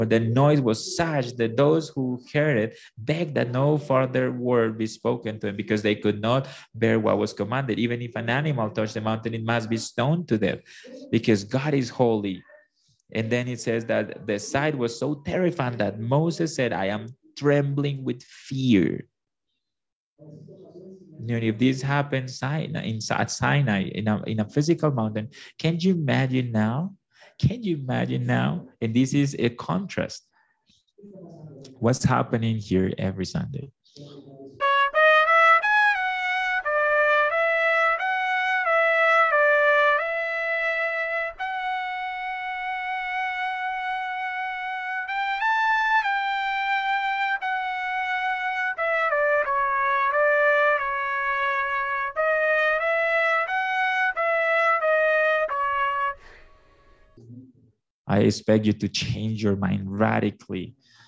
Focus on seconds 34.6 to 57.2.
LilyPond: \new Staff \with { instrumentName = "trumpet" } { \time 4/4 \tempo 4 = 89 cis''8 dis''8 e''8 gis''8 fis''4 d''4 | e''4 fis''4 e''4 d''4 | e''2 fis''2~ | fis''2.~ fis''8 g''8 |
a''4 g''2 fis''4~ | fis''4 e''8 d''8 cis''4 d''4 | cis''2 dis''4 e''4 | fis''4 e''4 dis''4 cis''4 | }